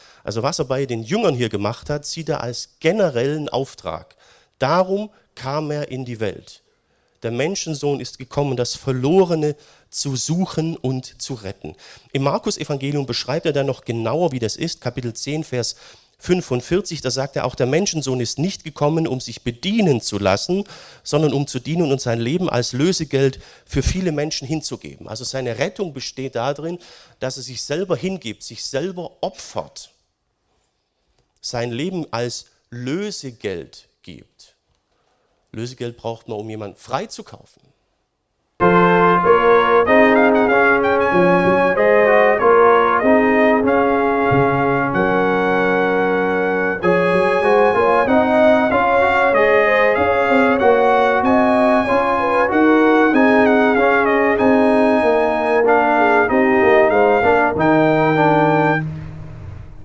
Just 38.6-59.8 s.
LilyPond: <<
  \new Staff \with { instrumentName = "trumpet" } { \time 4/4 \tempo 4 = 95 c''4 cis''4 dis''8 f''16 fis''16 f''8 g''16 gis''16~ | gis''4 dis''4 cis''4 dis''4 | f''2 fis''2~ | fis''4 gis''2 fis''4 |
f''4 dis''4 f''4 fis''4 | gis''2 fis''4 gis''8 fis''8 | f''8 dis''8 gis''2 f''4 | dis''4 f''4 g''2 | }
  \new Staff \with { instrumentName = "horn" } { \time 4/4 a'4 ais'4 gis'2 | cis''4 c''4 ais'4 gis'4~ | gis'2 ais'2~ | ais'4 cis''4 c''8 cis''8 dis''4 |
cis''4. c''8 cis''2 | dis''4 cis''8 b'8 ais'4 gis'4~ | gis'2 ais'4. gis'8 | g'4 c''8 ais'2~ ais'8 | }
  \new Staff \with { instrumentName = "trombone" } { \time 4/4 f'2 dis'4 cis'4~ | cis'4 gis'8 fis'8 f'4 dis'4 | cis'1~ | cis'4 gis'4 fis'8 f'8 dis'4 |
f'8 fis'8 gis'2 fis'4~ | fis'4 f'4 fis'4 dis'4 | cis'4 dis'2 d'4 | dis'4. d'8 dis'4 d'4 | }
  \new Staff \with { instrumentName = "tuba" } { \time 4/4 f4 ais4 c'4 cis'4 | f8 fis8 gis4 ais4 c'4 | cis'4 cis4 fis2~ | fis4 f8 fis8 gis8 ais8 c'4 |
cis'4 gis4 cis'8 c'8 ais4 | c'4 cis'4 dis'4 c'4 | cis'4 c'4 ais2 | c'8 ais8 gis8 ais8 dis2 | }
>>